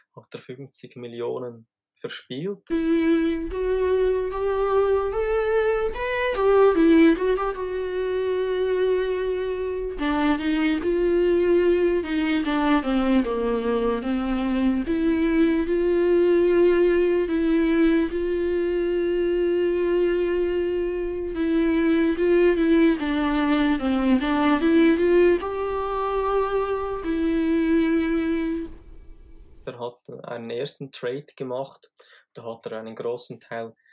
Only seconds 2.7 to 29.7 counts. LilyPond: \new Staff \with { instrumentName = "viola" } { \time 4/4 \tempo 4 = 74 e'4 fis'4 g'4 a'4 | b'8 g'8 e'8 fis'16 g'16 fis'2~ | fis'4 d'8 dis'8 f'4. dis'8 | d'8 c'8 ais4 c'4 e'4 |
f'2 e'4 f'4~ | f'2. e'4 | f'8 e'8 d'4 c'8 d'8 e'8 f'8 | g'2 e'2 | }